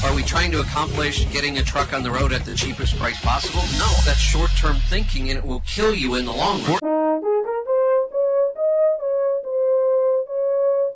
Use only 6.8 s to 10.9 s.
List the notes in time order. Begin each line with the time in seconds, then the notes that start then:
6.82 D#4
7.22 G#4
7.44 A#4
7.65 C5
8.11 C#5
8.55 D#5
8.99 C#5
9.43 C5
10.26 C#5